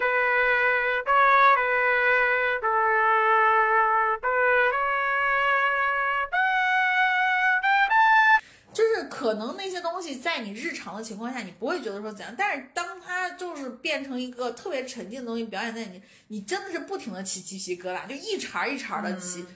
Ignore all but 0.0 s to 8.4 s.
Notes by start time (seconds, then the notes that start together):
0.00 B4
1.06 C#5
1.56 B4
2.62 A4
4.23 B4
4.71 C#5
6.32 F#5
7.62 G5
7.89 A5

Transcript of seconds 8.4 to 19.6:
就是可能那些东西在你日常的情况下，你不会觉得说怎样，但是当它就是变成一个特别沉浸的东西表演在你，你真的是不停的起鸡皮疙瘩，就一茬一茬的起。